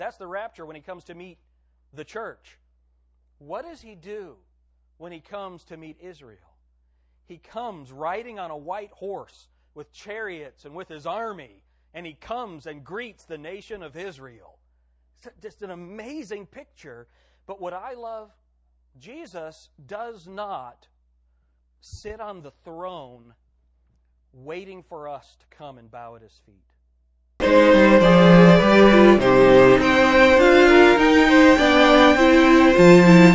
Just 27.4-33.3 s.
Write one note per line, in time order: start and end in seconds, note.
27.40 27.73 G#3
27.40 28.01 D#4
27.40 27.99 C5
27.40 28.57 C5
27.73 28.00 G3
28.00 28.60 F3
28.00 28.62 G#4
28.00 29.19 D5
28.57 29.17 G3
28.57 28.91 G4
28.57 29.16 B4
28.92 29.19 F4
29.17 29.77 C3
29.17 30.38 D#4
29.17 29.80 G4
29.17 29.79 C5
29.78 30.37 C4
29.78 30.68 C5
29.78 30.39 G5
30.37 30.96 D4
30.37 30.96 F4
30.37 30.99 F5
30.68 31.27 A#4
30.96 31.55 D#4
30.96 31.56 D#4
30.96 32.77 G5
31.28 31.58 C5
31.58 32.15 B3
31.58 32.17 D4
31.58 32.16 D5
32.15 32.75 C4
32.15 32.74 E4
32.15 33.35 C5
32.74 33.35 F3
32.74 33.03 F4
32.74 33.35 A5
33.05 33.35 E4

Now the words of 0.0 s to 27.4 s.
That's the rapture when he comes to meet the church. What does he do when he comes to meet Israel? He comes riding on a white horse with chariots and with his army and he comes and greets the nation of Israel. It's just an amazing picture. But what I love, Jesus does not sit on the throne waiting for us to come and bow at his feet.